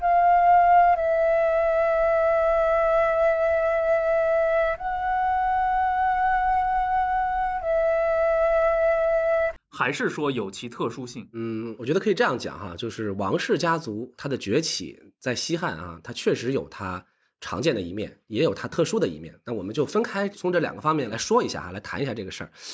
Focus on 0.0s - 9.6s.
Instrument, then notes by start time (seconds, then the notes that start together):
flute
0.00 F5
0.96 E5
4.77 F#5
7.61 E5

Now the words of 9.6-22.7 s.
还是说有其特殊性？嗯，我觉得可以这样讲哈，就是王氏家族它的崛起在西汉啊，它确实有它常见的一面，也有它特殊的一面。那我们就分开从这两个方面来说一下哈，来谈一下这个事儿。